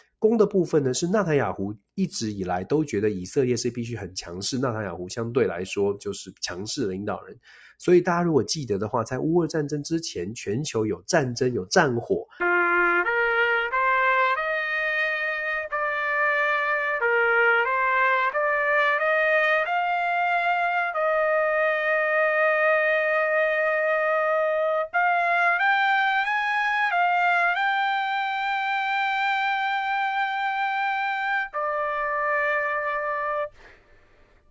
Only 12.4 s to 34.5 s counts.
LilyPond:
\new Staff \with { instrumentName = "trumpet" } { \time 4/4 \tempo 4 = 91 f'4 ais'4 c''4 dis''4~ | dis''4 d''2 ais'4 | c''4 d''4 dis''4 f''4~ | f''4 dis''2.~ |
dis''2. f''4 | g''4 gis''4 f''4 g''4~ | g''1~ | g''4 d''2. | }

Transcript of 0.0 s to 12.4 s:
公的部分呢是纳坦雅胡一直以来都觉得以色列是必须很强势，纳坦雅胡相对来说就是强势领导人。所以大家如果记得的话，在乌俄战争之前，全球有战争有战火，